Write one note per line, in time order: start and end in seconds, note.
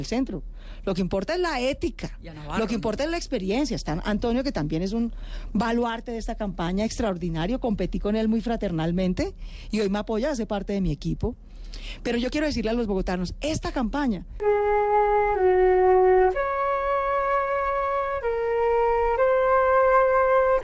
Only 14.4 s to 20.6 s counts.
14.40 15.35 G#4
15.35 16.30 F#4
16.34 18.22 C#5
18.22 19.17 A#4
19.17 20.60 C5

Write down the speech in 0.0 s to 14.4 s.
el centro. Lo que importa es la ética. Lo que importa es la experiencia. Está Antonio, que también es un baluarte de esta campaña extraordinario. Competí con él muy fraternalmente y hoy me apoya, hace parte de mi equipo. Pero yo quiero decirle a los bogotanos, esta campaña